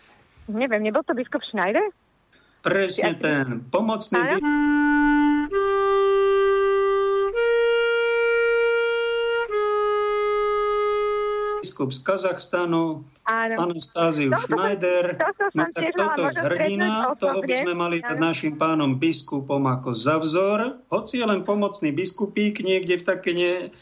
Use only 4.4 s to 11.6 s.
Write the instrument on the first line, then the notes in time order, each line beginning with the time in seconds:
clarinet
4.40 D4
5.51 G4
7.33 A#4
9.48 G#4